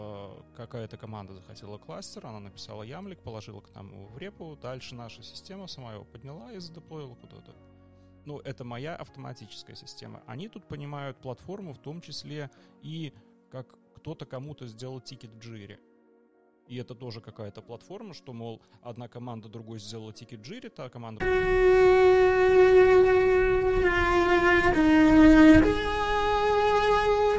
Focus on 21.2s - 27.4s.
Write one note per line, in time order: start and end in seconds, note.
21.20 23.84 F#4
23.84 24.72 F4
24.74 25.62 D#4
25.62 27.38 G#4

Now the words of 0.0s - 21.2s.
какая-то команда захотела кластер, она написала ямлик, положила к нам в репу, дальше наша система сама его подняла и задеплоила куда-то. Ну, это моя автоматическая система. Они тут понимают платформу в том числе и как кто-то кому-то сделал тикет в Jira. И это тоже какая-то платформа, что, мол, одна команда другой сделала тикет Jira, та команда